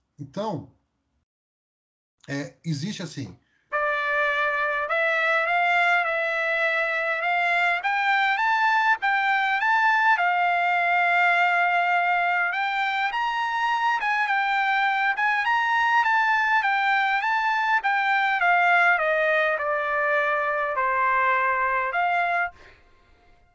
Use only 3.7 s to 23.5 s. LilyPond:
\new Staff \with { instrumentName = "trumpet" } { \time 4/4 \tempo 4 = 102 d''2 e''4 f''4 | e''2 f''4 g''4 | a''4 g''4 a''4 f''4~ | f''2. g''4 |
ais''4. gis''8 g''4. gis''8 | ais''4 a''4 g''4 a''4 | g''4 f''4 dis''4 d''4~ | d''4 c''2 f''4 | }